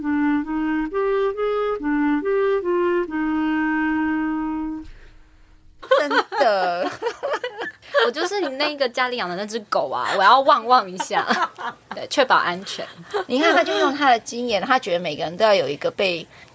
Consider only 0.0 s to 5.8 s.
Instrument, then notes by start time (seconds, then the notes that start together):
clarinet
0.00 D4
0.43 D#4
0.91 G4
1.34 G#4
1.79 D4
2.22 G4
2.62 F4
3.07 D#4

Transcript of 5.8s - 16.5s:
真的。我就是你那个家里养的那只狗啊，我要旺旺一下，对，确保安全。你看，他就用他的经验，他觉得每个人都要有一个被